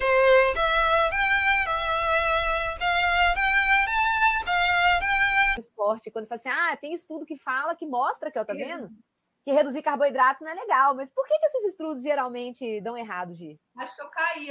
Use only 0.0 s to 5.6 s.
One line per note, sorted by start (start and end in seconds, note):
0.00 0.55 C5
0.55 1.11 E5
1.11 1.66 G5
1.66 2.77 E5
2.80 3.35 F5
3.35 3.87 G5
3.87 4.42 A5
4.46 5.00 F5
5.00 5.56 G5